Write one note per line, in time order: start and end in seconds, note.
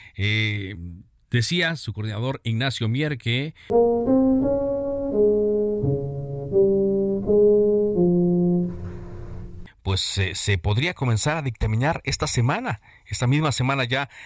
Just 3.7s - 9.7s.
3.70 4.05 A#3
4.06 4.41 C4
4.41 5.11 C#4
5.11 5.82 G#3
5.83 6.51 C#3
6.51 7.22 G3
7.26 7.94 G#3
7.94 8.65 F3